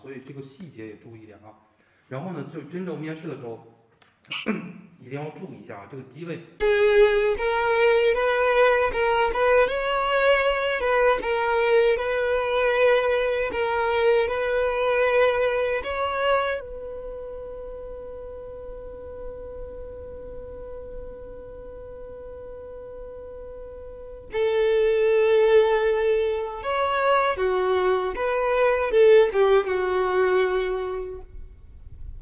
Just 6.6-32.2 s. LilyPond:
\new Staff \with { instrumentName = "violin" } { \time 4/4 \tempo 4 = 78 gis'4 ais'4 b'4 ais'8 b'8 | cis''4. b'8 ais'4 b'4~ | b'4 ais'4 b'2 | cis''4 b'2.~ |
b'1~ | b'2. a'4~ | a'2 cis''4 fis'4 | b'4 a'8 g'8 fis'2 | }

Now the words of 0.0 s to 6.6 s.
所以这个细节也注意一点啊。然后呢，就真正面试的时候，一定要注意一下这个机位